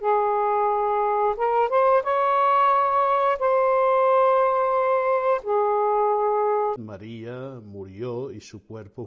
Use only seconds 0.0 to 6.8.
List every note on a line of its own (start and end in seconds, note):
0.00 1.35 G#4
1.36 1.69 A#4
1.69 2.03 C5
2.03 3.38 C#5
3.39 5.41 C5
5.43 6.76 G#4